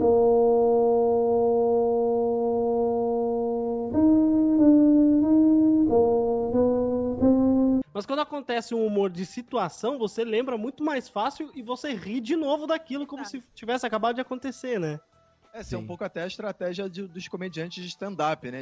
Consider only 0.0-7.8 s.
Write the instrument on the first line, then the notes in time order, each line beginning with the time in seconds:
tuba
0.00 A#3
3.93 D#4
4.58 D4
5.21 D#4
5.89 A#3
6.52 B3
7.20 C4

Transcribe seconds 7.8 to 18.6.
Mas quando acontece um humor de situação, você lembra muito mais fácil e você ri de novo daquilo como se tivesse acabado de acontecer, né? Essa é um Sim. pouco até a estratégia de- dos comediantes de stand-up, né?